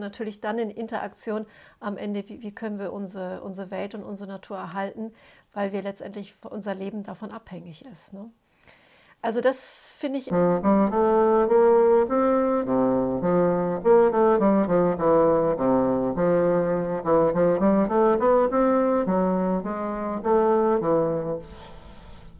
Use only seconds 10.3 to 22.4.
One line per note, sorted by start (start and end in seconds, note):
10.30 10.59 F3
10.62 10.89 G3
10.89 11.48 A3
11.48 12.06 A#3
12.08 12.65 C4
12.65 13.21 C3
13.21 13.79 F3
13.84 14.11 A#3
14.11 14.39 A3
14.39 14.67 G3
14.67 14.96 F3
14.98 15.56 E3
15.56 16.14 C3
16.15 17.03 F3
17.03 17.32 E3
17.34 17.59 F3
17.59 17.88 G3
17.88 18.17 A3
18.19 18.48 B3
18.50 19.05 C4
19.05 19.63 F#3
19.63 20.21 G#3
20.23 20.80 A3
20.80 21.38 E3